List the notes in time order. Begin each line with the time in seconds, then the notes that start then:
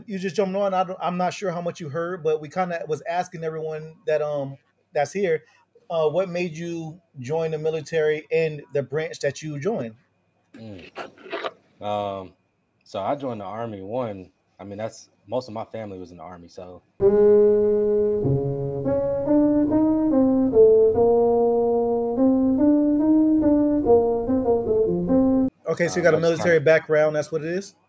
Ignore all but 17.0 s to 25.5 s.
17.00 G#3
18.23 C#3
18.84 C#4
19.26 D4
19.70 D#4
20.10 C4
20.52 A3
20.94 A#3
22.16 C4
22.58 D4
22.99 D#4
23.41 D4
23.85 A#3
24.27 C4
24.44 A#3
24.67 A3
24.86 F3
25.08 C4